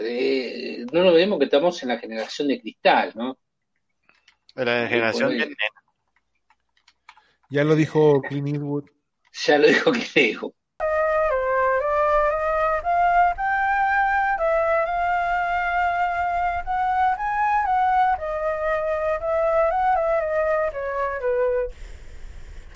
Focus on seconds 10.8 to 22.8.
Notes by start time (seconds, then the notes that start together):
10.80 D#5
11.30 C5
11.80 D5
12.30 D#5
12.83 F5
13.37 G5
14.38 E5
14.85 F5
16.64 F#5
17.17 G#5
17.65 F#5
18.18 D#5
19.20 E5
19.70 F#5
19.95 E5
20.20 D#5
20.72 C#5
21.20 B4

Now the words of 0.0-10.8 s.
eh, no nos vemos que estamos en la generación de cristal, ¿no? De la generación de nena. Ya lo dijo Clint Eastwood. Ya lo dijo que dijo.